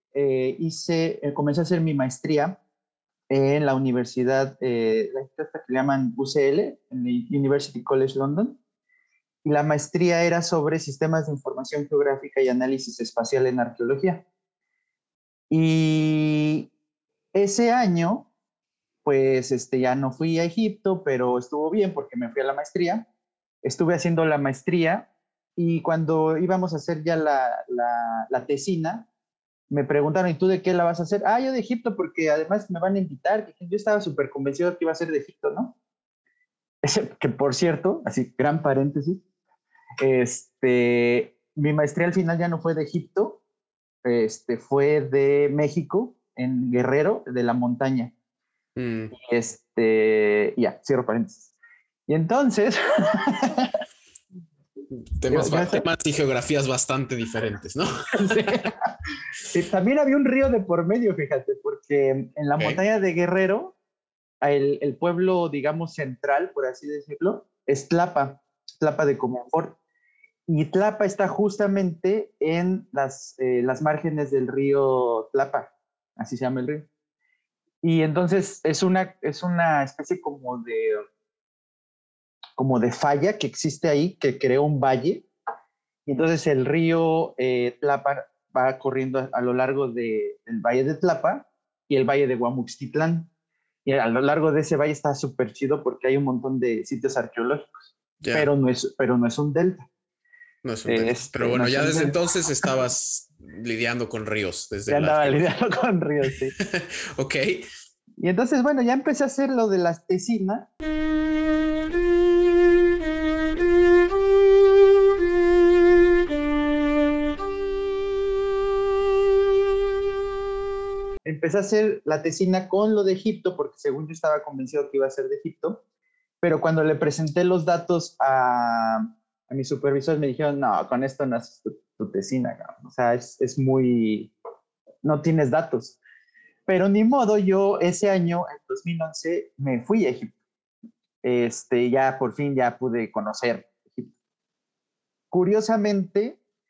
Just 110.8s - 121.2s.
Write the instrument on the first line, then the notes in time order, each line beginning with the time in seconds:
viola
110.80 D#4
111.92 F4
113.00 D#4
113.58 F4
114.09 G4
115.18 F4
116.28 D4
117.37 G4